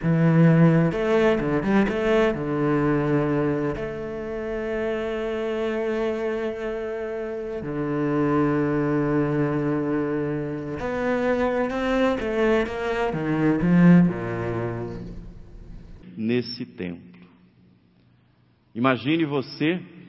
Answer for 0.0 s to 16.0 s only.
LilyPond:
\new Staff \with { instrumentName = "cello" } { \time 4/4 \tempo 4 = 128 e2 a4 d8 g8 | a4 d2. | a1~ | a1~ |
a16 d2.~ d8.~ | d2. b4~ | b4 c'4 a4 ais4 | dis4 f4 ais,2 | }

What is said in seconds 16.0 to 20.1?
nesse templo. Imagine você